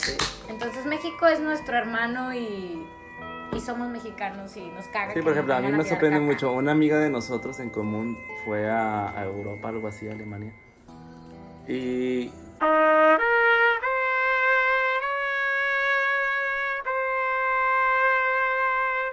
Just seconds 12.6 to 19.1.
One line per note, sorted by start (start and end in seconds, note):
12.61 13.18 D#4
13.18 13.78 A#4
13.81 15.00 C5
15.00 16.82 C#5
16.85 19.12 C5